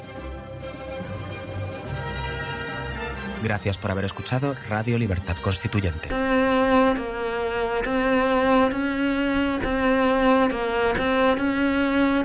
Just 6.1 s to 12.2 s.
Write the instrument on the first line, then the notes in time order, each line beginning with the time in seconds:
cello
6.10 C4
6.96 A#3
7.84 C4
8.71 C#4
9.64 C4
10.50 A#3
10.98 C4
11.37 C#4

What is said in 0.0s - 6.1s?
Gracias por haber escuchado Radio Libertad Constituyente.